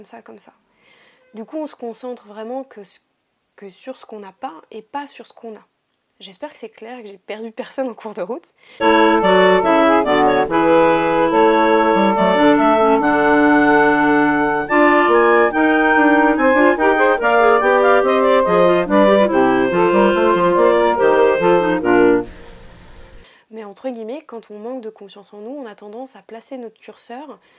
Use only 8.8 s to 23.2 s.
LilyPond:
<<
  \new Staff \with { instrumentName = "clarinet" } { \time 4/4 \tempo 4 = 143 cis''4 d''4 e''4 d''8 cis''8 | b'2 cis''2 | d''4 e''4 fis''2~ | fis''2 a''4 gis''4 |
g''2 gis''4 g''4 | f''4 g''8 f''8 dis''8 d''8 dis''4 | d''4 c''2. | d''4 c''2 ais'4 | }
  \new Staff \with { instrumentName = "saxophone" } { \time 4/4 a'2~ a'8 gis'8 fis'4 | gis'2 a'2~ | a'1~ | a'2 d''2 |
ais'2 c''4 ais'8 c''8 | d''2 c''2 | b'4 g'4 a'8 ais'8 c''4~ | c''8 ais'4. a'4 f'4 | }
  \new Staff \with { instrumentName = "clarinet" } { \time 4/4 e'4 fis'4 e'4 b4 | e'1 | a8 d'4 cis'8 d'2~ | d'2 f'2 |
dis'2~ dis'8 f'8 g'8 gis'8 | ais'8 gis'8 g'2 gis'8 f'8 | d'8 g'16 f'16 e'4 f'2~ | f'4 g'4 f'8 dis'8 d'4 | }
  \new Staff \with { instrumentName = "bassoon" } { \time 4/4 a4 fis4 cis4 d4 | e2 a4. g8 | fis8 d8 a4 d2~ | d2 d'4 ais4 |
dis'4 d'4 c'8 d'8 dis'4 | ais4 b4 c'4 f4 | g4 c4 f8 g8 a8 f8 | ais4 dis4 f4 ais,4 | }
>>